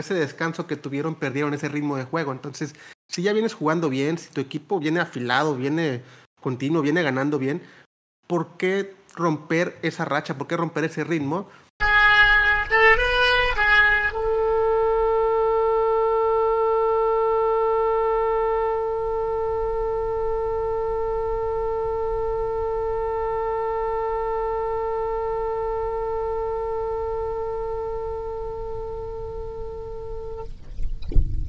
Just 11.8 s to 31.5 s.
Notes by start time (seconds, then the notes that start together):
11.80 G#4
12.70 A4
12.97 B4
13.56 G#4
14.12 A4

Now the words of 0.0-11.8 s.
ese descanso que tuvieron, perdieron ese ritmo de juego. Entonces, si ya vienes jugando bien, si tu equipo viene afilado, viene continuo, viene ganando bien, ¿por qué romper esa racha? ¿Por qué romper ese ritmo